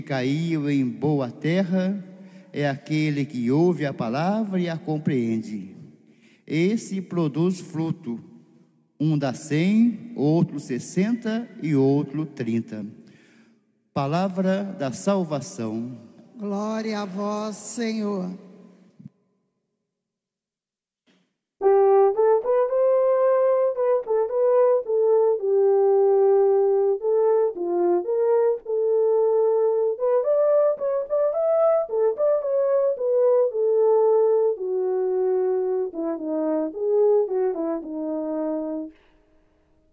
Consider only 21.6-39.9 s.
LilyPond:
\new Staff \with { instrumentName = "horn" } { \time 4/4 \tempo 4 = 111 g'4 a'8 b'8 c''2 | b'8 a'8 b'4 a'4 g'4~ | g'2 a'4 f'4 | ais'4 a'2~ a'8 b'8 |
d''4 cis''8 d''8 e''4 a'8 d''8 | cis''4 b'4 a'2 | fis'2~ fis'8 e'8 dis'4 | gis'4 fis'8 e'8 dis'2 | }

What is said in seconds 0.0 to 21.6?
caiu em boa terra é aquele que ouve a palavra e a compreende. Esse produz fruto um dá cem, outro sessenta e outro trinta. Palavra da salvação. Glória a vós, Senhor.